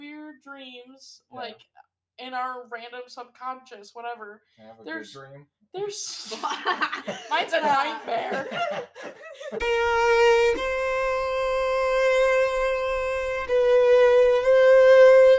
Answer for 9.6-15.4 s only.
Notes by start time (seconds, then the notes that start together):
9.60 A#4
10.57 C5
13.48 B4
14.43 C5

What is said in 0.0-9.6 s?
weird dreams, Yeah. like in our random subconscious, whatever. I have a There's- good dream. There's Mine's a nightmare.